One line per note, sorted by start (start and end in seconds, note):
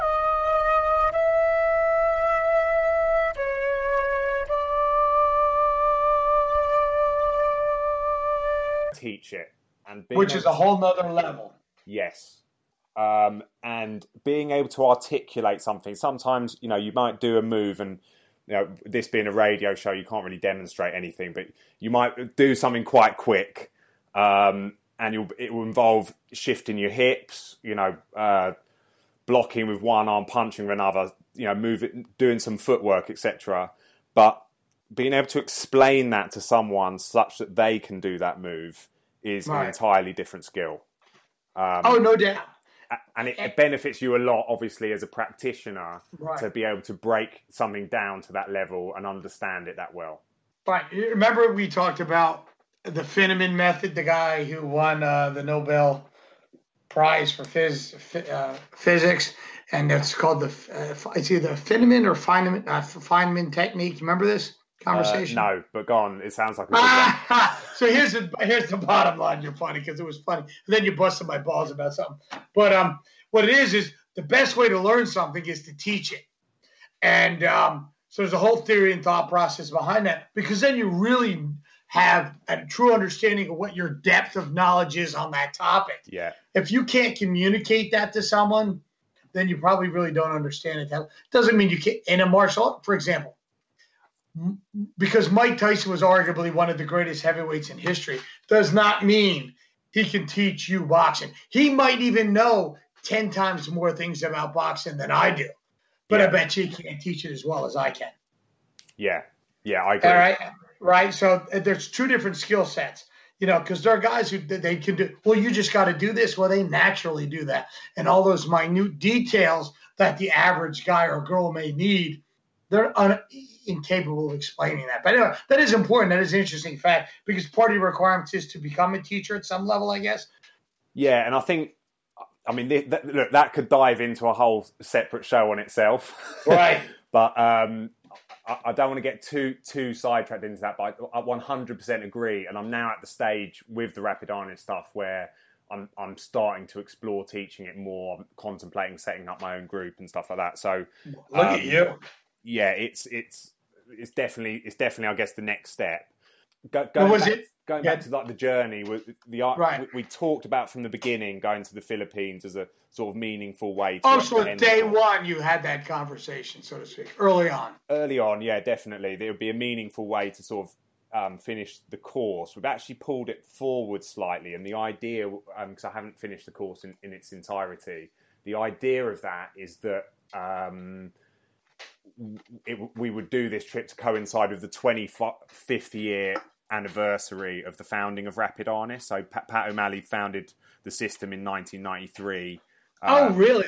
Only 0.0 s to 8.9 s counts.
0.00 1.11 D#5
1.12 3.34 E5
3.35 4.46 C#5
4.48 8.92 D5